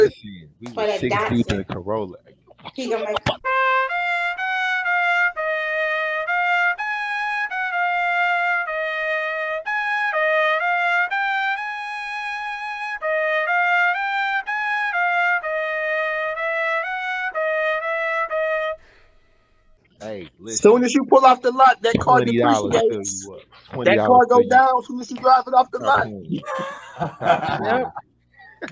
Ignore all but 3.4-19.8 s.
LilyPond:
\new Staff \with { instrumentName = "trumpet" } { \time 4/4 \tempo 4 = 125 c''4 f''4 fis''4 f''4 | dis''2 f''4 gis''4~ | gis''8 fis''8 f''2 dis''4~ | dis''4 gis''4 dis''4 f''4 |
g''4 gis''2. | dis''4 f''4 g''4 gis''4 | f''4 dis''2 e''4 | fis''4 dis''4 e''4 dis''4 | }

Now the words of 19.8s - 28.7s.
Hey, As soon as you pull off the lot, that car twenty depreciates. you up. Twenty That car go down as soon as you drive it off the lot. Playing.